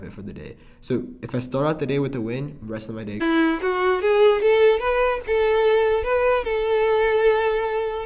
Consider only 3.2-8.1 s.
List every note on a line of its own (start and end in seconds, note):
3.20 3.60 E4
3.61 4.01 F#4
4.01 4.41 G#4
4.41 4.79 A4
4.79 5.20 B4
5.26 6.03 A4
6.03 6.44 B4
6.44 8.05 A4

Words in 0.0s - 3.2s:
of it for the day. So if I start out the day with a win, the rest of my day